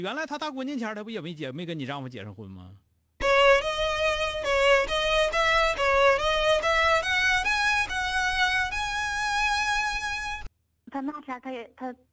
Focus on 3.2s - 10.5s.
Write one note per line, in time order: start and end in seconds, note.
3.21 3.61 C#5
3.61 4.44 D#5
4.44 4.86 C#5
4.88 5.30 D#5
5.32 5.75 E5
5.77 6.18 C#5
6.18 6.61 D#5
6.62 7.02 E5
7.02 7.44 F#5
7.44 7.87 G#5
7.89 8.71 F#5
8.71 10.41 G#5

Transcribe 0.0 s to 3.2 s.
原来她大过年前她不也没结没跟你丈夫结上婚吗？